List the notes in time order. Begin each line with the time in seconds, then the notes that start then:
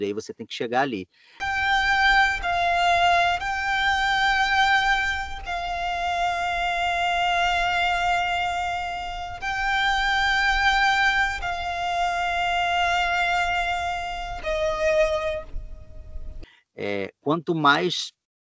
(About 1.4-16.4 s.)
1.40 G5
2.42 F5
3.40 G5
5.45 F5
9.40 G5
11.41 F5
14.43 D#5